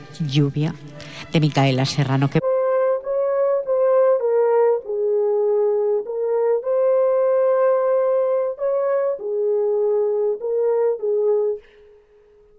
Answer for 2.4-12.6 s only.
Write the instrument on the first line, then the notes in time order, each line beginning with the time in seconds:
horn
2.40 C5
3.03 C#5
3.65 C5
4.20 A#4
4.84 G#4
6.05 A#4
6.62 C5
8.58 C#5
9.19 G#4
10.40 A#4
10.99 G#4